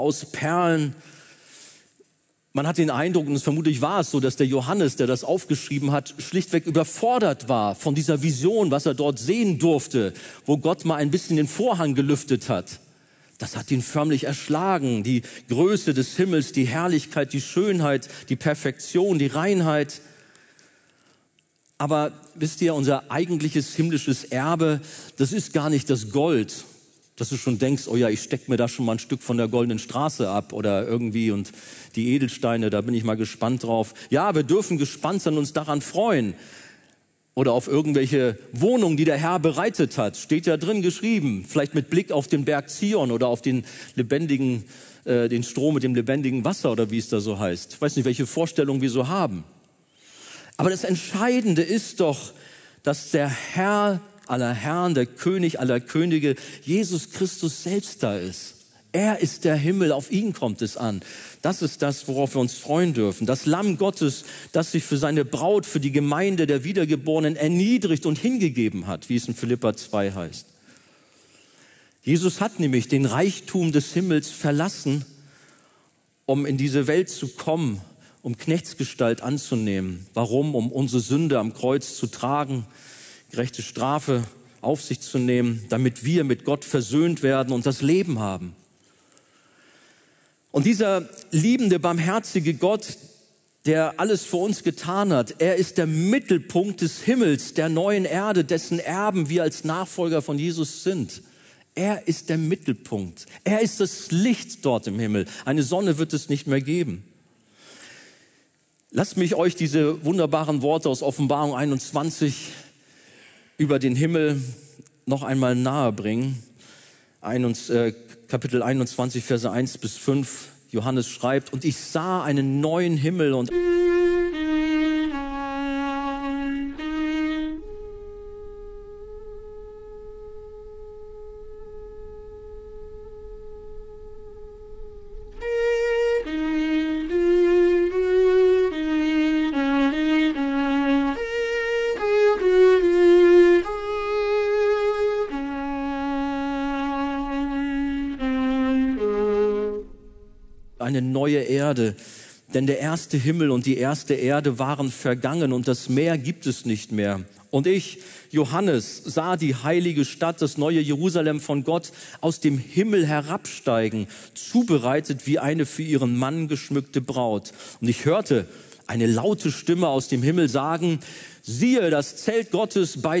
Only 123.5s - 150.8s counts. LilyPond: \new Staff \with { instrumentName = "viola" } { \time 4/4 \tempo 4 = 73 f'4 dis'4 cis'2 | dis'4 gis'2.~ | gis'1~ | gis'2~ gis'8 ais'4 dis'8~ |
dis'8 f'4 fis'4 dis'4 cis'8 | dis'8 cis'4 ais'4 gis'8 fis'8 f'8~ | f'8 gis'2 cis'4.~ | cis'2 c'4 gis4 | }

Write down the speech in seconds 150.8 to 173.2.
eine neue Erde, denn der erste Himmel und die erste Erde waren vergangen und das Meer gibt es nicht mehr. Und ich, Johannes, sah die heilige Stadt, das neue Jerusalem von Gott aus dem Himmel herabsteigen, zubereitet wie eine für ihren Mann geschmückte Braut. Und ich hörte eine laute Stimme aus dem Himmel sagen, siehe das Zelt Gottes bei